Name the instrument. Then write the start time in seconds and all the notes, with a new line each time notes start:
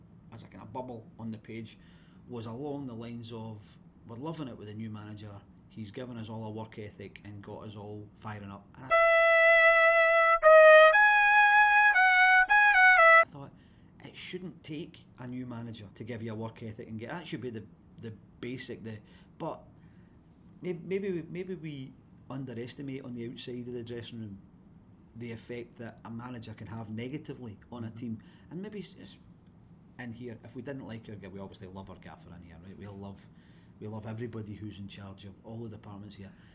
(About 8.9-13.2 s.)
trumpet
8.90 E5
10.42 D#5
10.92 G#5
11.94 F#5
12.48 G#5
12.74 F#5
12.97 E5